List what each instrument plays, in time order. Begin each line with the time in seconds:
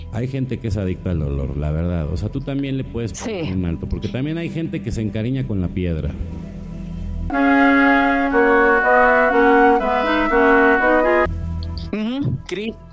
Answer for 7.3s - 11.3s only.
7.30 clarinet C#4, bassoon C#4, oboe G#4, flute F5
8.30 bassoon A#3, oboe F#4, flute C#5
8.82 clarinet B3, bassoon B3, flute D#5
9.06 flute E5
9.29 bassoon A#3, clarinet C#4, flute F#5
9.79 bassoon G#3, clarinet B3, oboe B4, flute E5
10.03 clarinet D#4
10.29 bassoon A#3, clarinet C#4, oboe F#4
10.79 bassoon B3, clarinet D#4, flute D#5
11.02 clarinet F4, oboe G#4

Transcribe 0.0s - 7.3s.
Hay gente que es adicta al dolor, la verdad. O sea, tú también le puedes poner un alto, porque también hay gente que se encariña con la piedra.